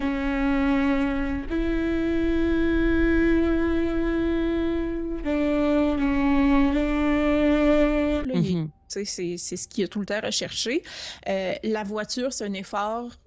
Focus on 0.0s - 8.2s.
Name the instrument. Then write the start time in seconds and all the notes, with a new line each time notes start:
viola
0.00 C#4
1.49 E4
5.24 D4
5.98 C#4
6.73 D4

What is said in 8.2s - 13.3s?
Là. Mhm. C'est ce qu'il a tout le temps recherché. Euh, la voiture, c'est un effort.